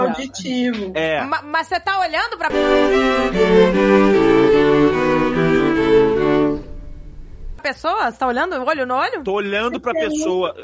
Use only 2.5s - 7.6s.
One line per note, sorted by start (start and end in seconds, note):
2.50 2.90 B3
2.50 2.91 D4
2.50 3.33 G4
2.50 2.91 D5
2.90 3.31 C4
2.90 3.11 C4
2.90 3.31 E5
3.12 3.33 B3
3.32 3.73 F#3
3.32 3.72 A3
3.32 3.71 A4
3.32 3.53 D5
3.54 3.73 C5
3.71 4.13 G3
3.71 4.13 D4
3.71 4.52 G4
3.71 4.12 B4
4.12 4.52 C#3
4.12 4.51 E4
4.12 4.92 A4
4.51 4.91 D3
4.51 4.92 D4
4.51 5.34 F#4
4.91 5.32 D#3
4.91 5.74 B3
4.91 5.33 B4
5.34 5.55 E3
5.34 6.16 E4
5.34 5.74 G4
5.56 5.76 D3
5.75 6.15 C#3
5.75 6.57 A3
5.75 6.15 A4
6.15 6.55 D3
6.15 6.59 D4
6.15 6.55 F#4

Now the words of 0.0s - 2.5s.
auditivo. É, Ma- Mas você tá olhando pra